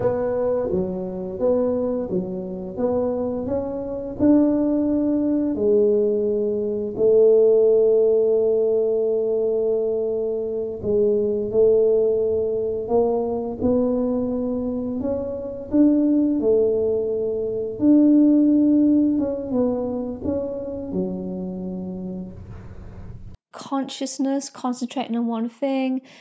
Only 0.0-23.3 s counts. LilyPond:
\new Staff \with { instrumentName = "tuba" } { \time 4/4 \tempo 4 = 86 b4 fis4 b4 fis4 | b4 cis'4 d'2 | gis2 a2~ | a2.~ a8 gis8~ |
gis8 a2 ais4 b8~ | b4. cis'4 d'4 a8~ | a4. d'2 cis'8 | b4 cis'4 fis2 | }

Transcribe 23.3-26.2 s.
consciousness, concentrating on one thing.